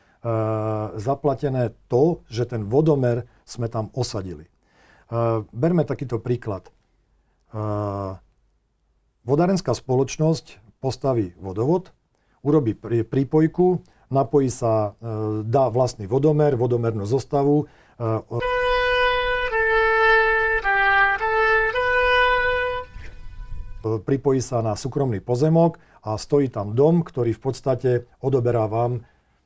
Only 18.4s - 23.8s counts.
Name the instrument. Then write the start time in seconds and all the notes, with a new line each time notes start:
oboe
18.40 B4
19.51 A4
20.63 G4
21.19 A4
21.73 B4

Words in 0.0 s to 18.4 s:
e, zaplatené to, že ten vodomer sme tam osadili. E, berme takýto príklad. E, vodárenská spoločnosť postaví vodovod, urobí prípojku, napojí sa, e, dá vlastný vodomer, vodomernú zostavu, e, e,